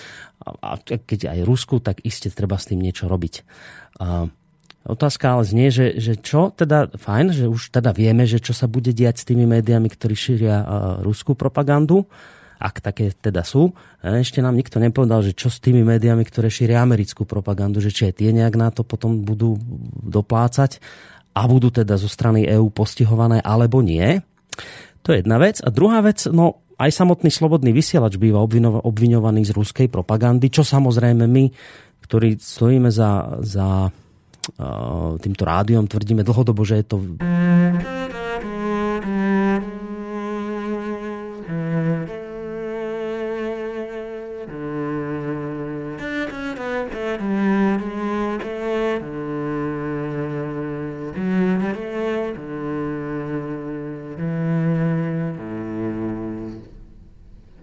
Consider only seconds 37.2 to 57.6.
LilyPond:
\new Staff \with { instrumentName = "cello" } { \time 4/4 \tempo 4 = 99 f4 c'8 ais8 gis4 g4 | gis2. e4 | a1 | d2~ d8 d'8 cis'8 b8 |
a8 g4 gis4 a4 d8~ | d2. fis8. g16 | a4 d2. | e2 a,2 | }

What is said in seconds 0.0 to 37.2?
A, a keď aj Rusku, tak iste treba s tým niečo robiť. Uh, Otázka ale znie, že, že čo teda, fajn, že už teda vieme, že čo sa bude diať s tými médiami, ktorí šíria uh, ruskú propagandu ak také teda sú. Ešte nám nikto nepovedal, že čo s tými médiami, ktoré šíria americkú propagandu, že či aj tie nejak na to potom budú doplácať a budú teda zo strany EÚ postihované alebo nie. To je jedna vec. A druhá vec, no aj samotný slobodný vysielač býva obviňovaný z ruskej propagandy, čo samozrejme my, ktorí stojíme za, za týmto rádiom, tvrdíme dlhodobo, že je to